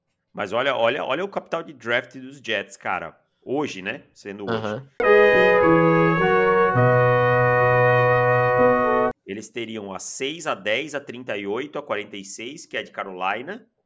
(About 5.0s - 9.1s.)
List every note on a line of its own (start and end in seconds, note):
5.00 5.32 G#3
5.00 6.17 G#4
5.00 6.13 B4
5.00 5.59 D#5
5.33 5.62 F#3
5.61 6.17 E3
5.61 6.74 C#5
6.16 6.74 F#3
6.16 9.11 F#4
6.16 6.72 A#4
6.72 8.57 B2
6.72 8.84 B4
6.72 9.11 D#5
8.57 9.11 B3
8.84 9.11 A4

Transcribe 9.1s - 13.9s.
Eles teriam a 6, a 10, a 38, a 46, que é de Carolina.